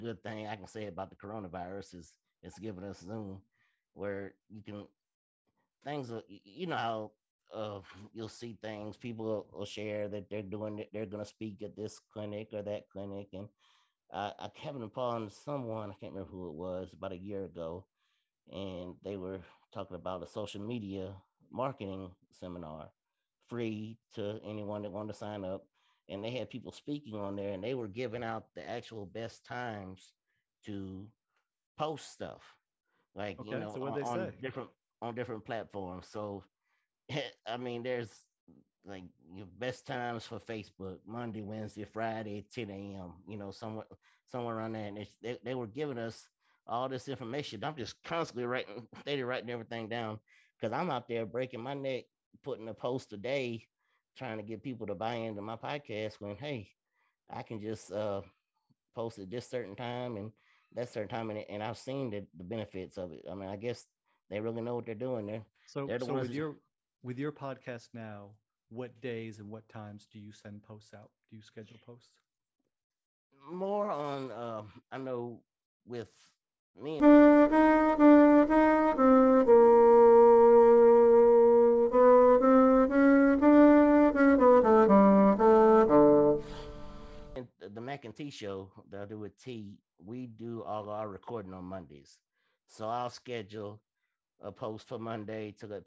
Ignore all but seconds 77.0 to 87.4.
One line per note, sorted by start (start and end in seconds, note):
77.00 77.49 D4
77.50 77.97 D#4
77.97 78.47 D4
78.48 78.96 D#4
78.96 79.45 C4
79.45 81.90 A#3
81.90 82.39 B3
82.39 82.88 C4
82.88 83.37 C#4
83.40 84.13 D4
84.13 84.37 C#4
84.37 84.62 B3
84.63 84.87 A3
84.87 85.36 G3
85.37 85.86 A3
85.87 86.36 D3